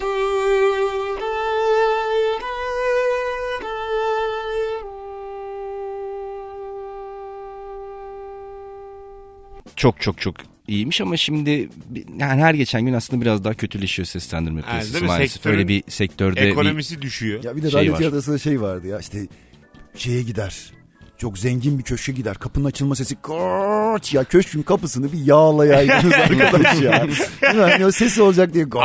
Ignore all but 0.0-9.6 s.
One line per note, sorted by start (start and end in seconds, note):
0.00 1.18 G4
1.19 2.39 A4
2.41 3.61 B4
3.62 4.81 A4
4.81 9.60 G4